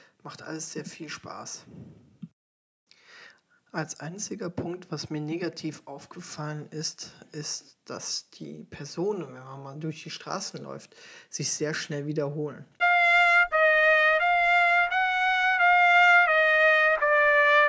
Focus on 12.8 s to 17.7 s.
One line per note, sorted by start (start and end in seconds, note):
12.80 13.48 F5
13.51 14.19 D#5
14.19 14.89 F5
14.90 15.59 F#5
15.59 16.27 F5
16.27 16.97 D#5
17.01 17.68 D5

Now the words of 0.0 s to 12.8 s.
macht alles sehr viel Spaß. Als einziger Punkt, was mir negativ aufgefallen ist, ist, dass die Personen, wenn man mal durch die Straßen läuft, sich sehr schnell wiederholen.